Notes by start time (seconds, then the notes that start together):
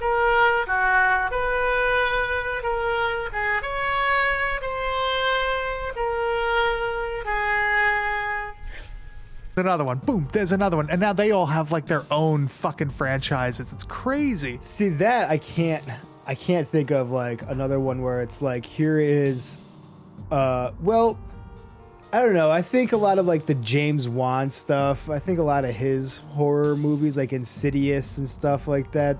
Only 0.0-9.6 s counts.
0.00 A#4
0.67 F#4
1.30 B4
2.63 A#4
3.32 G#4
3.61 C#5
4.61 C5
5.95 A#4
7.24 G#4